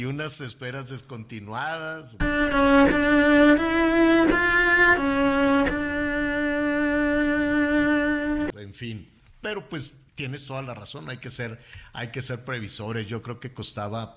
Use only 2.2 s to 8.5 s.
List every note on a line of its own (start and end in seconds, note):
2.20 2.51 D4
2.51 2.86 C#4
2.91 3.57 D4
3.57 4.26 E4
4.31 4.97 F4
4.97 5.66 C#4
5.69 8.48 D4